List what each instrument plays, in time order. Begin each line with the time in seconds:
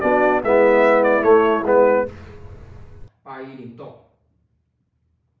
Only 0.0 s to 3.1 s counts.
0.00 tuba B3, trombone D4, horn F#4, trumpet D5
0.43 tuba G#3, trombone B3, horn E4, trumpet E5
1.03 trumpet D5
1.22 trombone A3, tuba A3, trumpet C#5
1.63 tuba G#3, trombone B3, trumpet B4